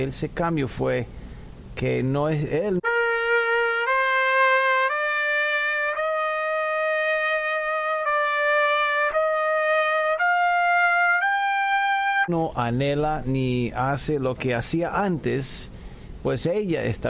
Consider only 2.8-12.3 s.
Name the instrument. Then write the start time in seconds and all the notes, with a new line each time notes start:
trumpet
2.83 A#4
3.86 C5
4.89 D5
5.95 D#5
8.05 D5
9.12 D#5
10.18 F5
11.21 G5